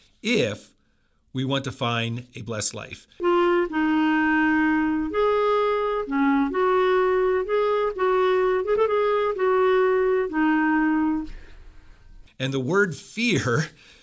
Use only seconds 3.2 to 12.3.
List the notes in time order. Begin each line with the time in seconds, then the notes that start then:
3.20 F4
3.70 D#4
5.10 G#4
6.06 C#4
6.50 F#4
7.45 G#4
7.96 F#4
8.64 G#4
8.76 A4
8.87 G#4
9.35 F#4
10.29 D#4